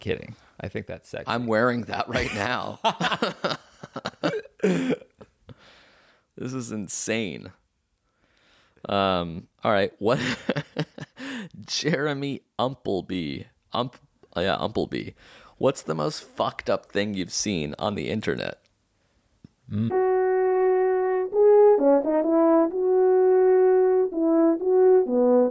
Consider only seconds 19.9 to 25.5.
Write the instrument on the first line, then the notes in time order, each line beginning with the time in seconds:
horn
19.90 F#4
21.32 G#4
21.78 C#4
22.03 D#4
22.23 E4
22.70 F#4
24.11 E4
24.60 F#4
25.05 B3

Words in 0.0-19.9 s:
kidding. I think that's sexy. I'm wearing that right now. this is insane. Um. All right. What? Jeremy Umpleby. Ump. oh, yeah, Umpleby. What's the most fucked up thing you've seen on the internet?